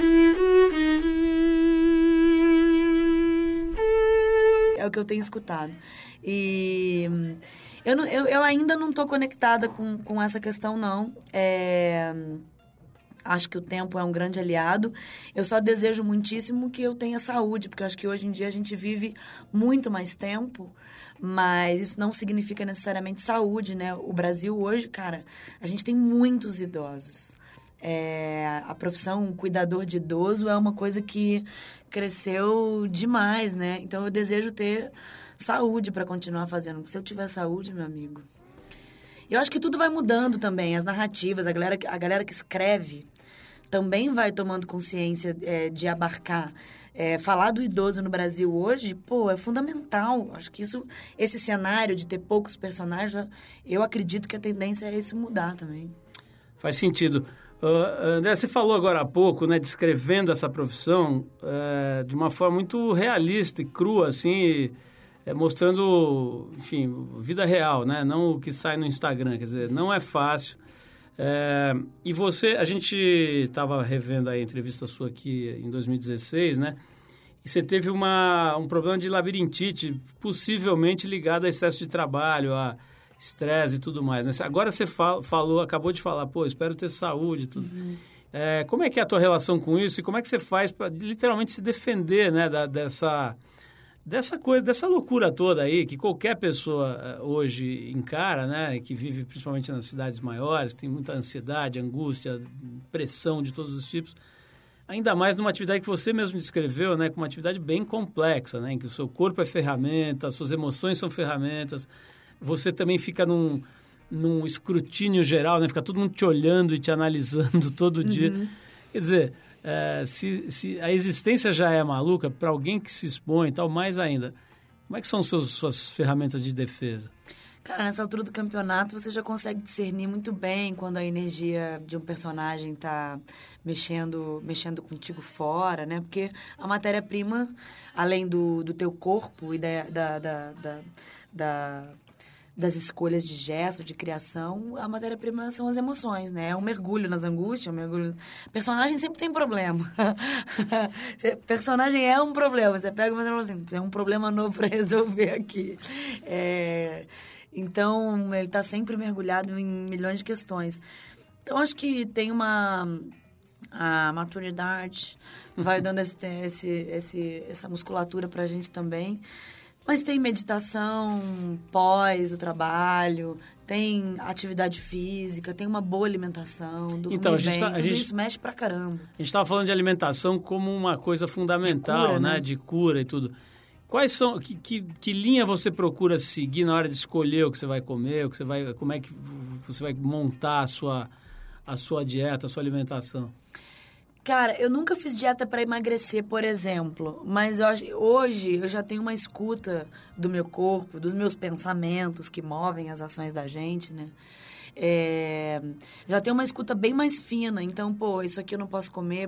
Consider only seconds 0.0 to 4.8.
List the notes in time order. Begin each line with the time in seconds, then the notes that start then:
0.00 E4
0.36 F#4
0.70 D#4
1.01 E4
3.77 A4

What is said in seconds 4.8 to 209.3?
É o que eu tenho escutado. E eu, não, eu, eu ainda não estou conectada com, com essa questão, não. É Acho que o tempo é um grande aliado. Eu só desejo muitíssimo que eu tenha saúde, porque acho que hoje em dia a gente vive muito mais tempo, mas isso não significa necessariamente saúde, né? O Brasil hoje, cara, a gente tem muitos idosos. É, a profissão cuidador de idoso é uma coisa que cresceu demais, né? Então eu desejo ter saúde para continuar fazendo. Porque se eu tiver saúde, meu amigo, eu acho que tudo vai mudando também, as narrativas, a galera, a galera que escreve também vai tomando consciência é, de abarcar. É, falar do idoso no Brasil hoje, pô, é fundamental. Acho que isso, esse cenário de ter poucos personagens, eu acredito que a tendência é isso mudar também. Faz sentido. Uh, André, você falou agora há pouco, né, descrevendo essa profissão uh, de uma forma muito realista e crua, assim, é, mostrando, enfim, vida real, né? Não o que sai no Instagram, quer dizer, não é fácil. É, e você, a gente estava revendo a entrevista sua aqui em 2016, né? E você teve uma, um problema de labirintite, possivelmente ligado a excesso de trabalho, a estresse e tudo mais. Né? Agora você fal, falou, acabou de falar, pô, espero ter saúde e tudo. Uhum. É, como é que é a tua relação com isso e como é que você faz para literalmente se defender né, da, dessa dessa coisa, dessa loucura toda aí que qualquer pessoa eh, hoje encara, né, que vive principalmente nas cidades maiores, que tem muita ansiedade, angústia, pressão de todos os tipos, ainda mais numa atividade que você mesmo descreveu, né, com uma atividade bem complexa, né, em que o seu corpo é ferramenta, as suas emoções são ferramentas, você também fica num, num escrutínio geral, né, fica todo mundo te olhando e te analisando todo uhum. dia. Quer dizer, é, se, se a existência já é maluca, para alguém que se expõe e tal, mais ainda, como é que são seus, suas ferramentas de defesa? Cara, nessa altura do campeonato você já consegue discernir muito bem quando a energia de um personagem está mexendo, mexendo contigo fora, né? Porque a matéria-prima, além do, do teu corpo e da, da, da, da das escolhas de gesto, de criação, a matéria-prima são as emoções, né? É um mergulho nas angústias, um mergulho... Personagem sempre tem problema. Personagem é um problema. Você pega uma assim, tem um problema novo para resolver aqui. É... Então, ele está sempre mergulhado em milhões de questões. Então, acho que tem uma... A maturidade vai dando esse, esse, esse, essa musculatura para a gente também. Mas tem meditação pós o trabalho, tem atividade física, tem uma boa alimentação, dormir então, a gente bem, tá, a gente, isso mexe pra caramba. A gente estava falando de alimentação como uma coisa fundamental, de cura, né? né? De cura e tudo. Quais são, que, que, que, linha você procura seguir na hora de escolher o que você vai comer, o que você vai, como é que você vai montar a sua, a sua dieta, a sua alimentação? Cara, eu nunca fiz dieta para emagrecer, por exemplo, mas eu, hoje eu já tenho uma escuta do meu corpo, dos meus pensamentos que movem as ações da gente, né? É, já tenho uma escuta bem mais fina, então, pô, isso aqui eu não posso comer